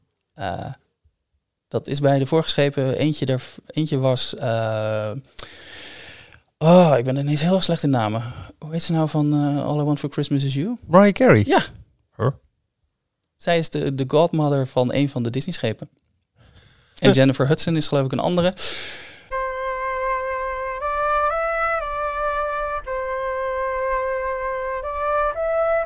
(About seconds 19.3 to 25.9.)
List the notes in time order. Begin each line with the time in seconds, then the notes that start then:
19.30 C5
20.80 D5
21.30 E5
21.80 D5
22.86 C5
24.83 D5
25.35 E5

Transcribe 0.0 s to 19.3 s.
eh, dat is bij de vorige schepen. Eentje, er, eentje was... eh, oh, ik ben ineens heel slecht in namen. Hoe heet ze nou van eh, All I Want For Christmas Is You? Mariah Carey. Ja. Zij is de, de godmother van een van de Disney-schepen. En Jennifer Hudson is geloof ik een andere.